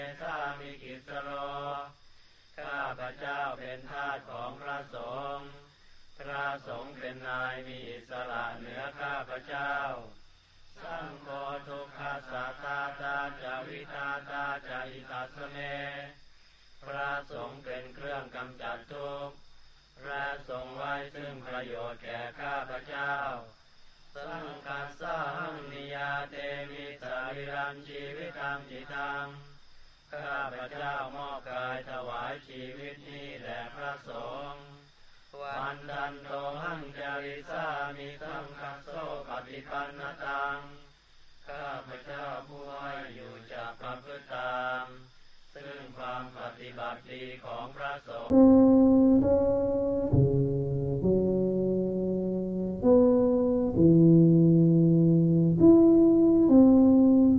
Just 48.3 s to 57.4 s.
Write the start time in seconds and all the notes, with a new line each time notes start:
48.30 C4
49.21 C#4
50.12 C#3
51.01 F#3
52.82 B3
53.75 E3
55.59 E4
56.48 C4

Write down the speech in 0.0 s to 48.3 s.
สามิกิสสะโรข้าพระเจ้าเป็นทาสของพระสงฆ์พระสงฆ์เป็นนายมีอิสระเหนือข้าพระเจ้าสังโฆทุกขสาตาตาจาวิตาตาจาอิตัสเมพระสงฆ์เป็นเครื่องกำจัดทุกข์พระสงฆ์ไว้ซึ่งประโยชน์แก่ข้าพระเจ้าสังกัสสังนิยาเตมิสาริรัชีวิตังจิตังข้าพระเจ้ามอบกายถวายชีวิตนี้แด่พระสงฆ์วันดันโตหังจาริสามิสังคัสโสปฏิปันนตังข้าพระเจ้าผู้ให้อยู่จากประพฤติตามซึ่งความปฏิบัติดีของพระส